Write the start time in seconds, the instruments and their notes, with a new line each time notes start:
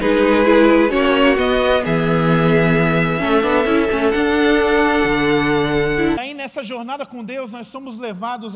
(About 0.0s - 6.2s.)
0.00 cello G#3, viola D#4, violin G#4 B4
0.44 viola E4
0.89 cello A#3, viola C#4, violin F#4 C#5
1.36 cello B3, viola B3, violin D#5
1.84 cello E3, violin G#4 E5
3.18 cello A3, viola C#4, violin A4
3.42 cello B3, viola D4
3.65 cello C#4, viola E4
3.90 cello A3, viola C#4
4.10 viola D4, cello D4, violin F#5
5.04 cello D3
5.97 viola E4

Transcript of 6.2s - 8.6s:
aí nessa jornada com Deus, nós somos levados